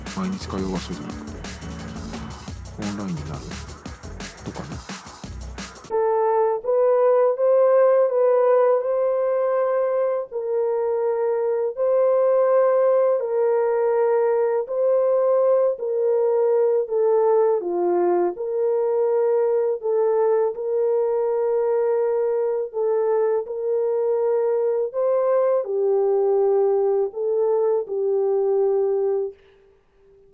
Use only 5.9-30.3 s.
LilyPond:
\new Staff \with { instrumentName = "horn" } { \time 4/4 \tempo 4 = 82 a'4 b'4 c''4 b'4 | c''2 ais'2 | c''2 ais'2 | c''4. ais'4. a'4 |
f'4 ais'2 a'4 | ais'2. a'4 | ais'2 c''4 g'4~ | g'4 a'4 g'2 | }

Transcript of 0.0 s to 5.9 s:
毎日通う場所じゃなくてオンラインになるとかね。